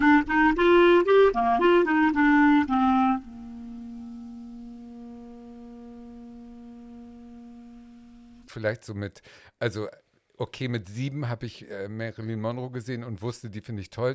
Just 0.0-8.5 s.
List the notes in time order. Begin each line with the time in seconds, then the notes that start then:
0.00 D4
0.27 D#4
0.56 F4
1.05 G4
1.33 A#3
1.59 F4
1.84 D#4
2.13 D4
2.67 C4
3.18 A#3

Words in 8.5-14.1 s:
Vielleicht so mit, also okay, mit sieben habe ich äh, Marilyn Monroe gesehen und wusste, die finde ich toll.